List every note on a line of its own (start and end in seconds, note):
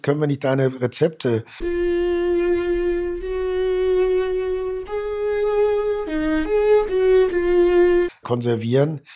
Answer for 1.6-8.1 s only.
1.62 3.21 F4
3.21 4.83 F#4
4.87 6.07 G#4
6.07 6.45 D#4
6.45 6.85 G#4
6.89 7.29 F#4
7.30 8.09 F4